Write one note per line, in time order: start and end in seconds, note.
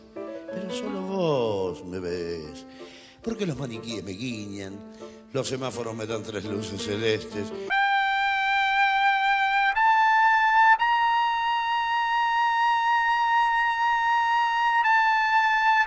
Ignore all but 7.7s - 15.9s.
7.70 9.73 G5
9.75 10.76 A5
10.78 14.84 A#5
14.84 15.85 A5